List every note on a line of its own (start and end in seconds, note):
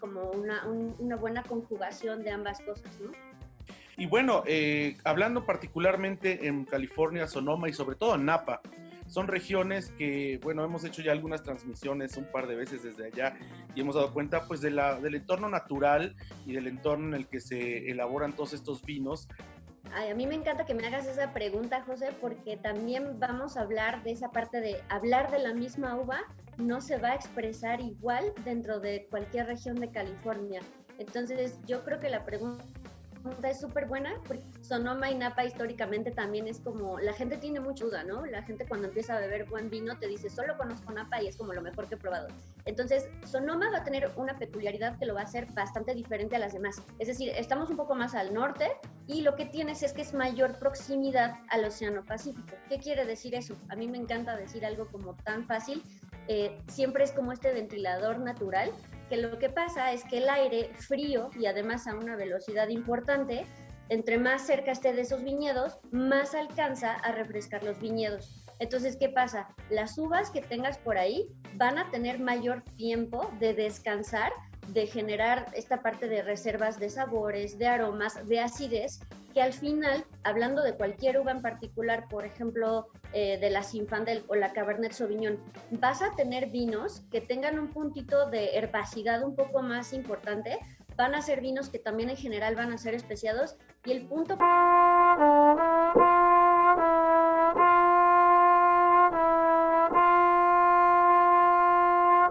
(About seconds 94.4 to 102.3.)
94.40 95.18 F4
95.18 95.56 D4
95.56 95.95 E4
95.98 96.76 F4
96.76 97.55 E4
97.57 99.12 F4
99.12 99.90 E4
99.93 102.30 F4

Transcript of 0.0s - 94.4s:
como una, una buena conjugación de ambas cosas, ¿no? Y bueno, eh, hablando particularmente en California, Sonoma y sobre todo en Napa, son regiones que, bueno, hemos hecho ya algunas transmisiones un par de veces desde allá y hemos dado cuenta pues de la, del entorno natural y del entorno en el que se elaboran todos estos vinos. Ay, a mí me encanta que me hagas esa pregunta, José, porque también vamos a hablar de esa parte de hablar de la misma uva no se va a expresar igual dentro de cualquier región de California. Entonces, yo creo que la pregunta es súper buena, porque Sonoma y Napa históricamente también es como, la gente tiene mucha duda, ¿no? La gente cuando empieza a beber buen vino te dice, solo conozco Napa y es como lo mejor que he probado. Entonces, Sonoma va a tener una peculiaridad que lo va a hacer bastante diferente a las demás. Es decir, estamos un poco más al norte y lo que tienes es que es mayor proximidad al Océano Pacífico. ¿Qué quiere decir eso? A mí me encanta decir algo como tan fácil. Eh, siempre es como este ventilador natural que lo que pasa es que el aire frío y además a una velocidad importante, entre más cerca esté de esos viñedos, más alcanza a refrescar los viñedos. Entonces, ¿qué pasa? Las uvas que tengas por ahí van a tener mayor tiempo de descansar de generar esta parte de reservas de sabores, de aromas, de acidez, que al final, hablando de cualquier uva en particular, por ejemplo, eh, de la Sinfandel o la Cabernet Sauvignon, vas a tener vinos que tengan un puntito de herbacidad un poco más importante, van a ser vinos que también en general van a ser especiados y el punto